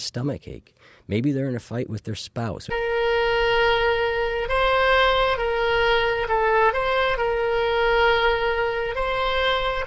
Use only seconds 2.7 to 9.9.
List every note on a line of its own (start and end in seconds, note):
2.70 4.49 A#4
4.49 5.37 C5
5.37 6.27 A#4
6.28 6.73 A4
6.73 7.17 C5
7.17 8.95 A#4
8.95 9.84 C5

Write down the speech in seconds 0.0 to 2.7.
a stomach ache, maybe they're in a fight with their spouse.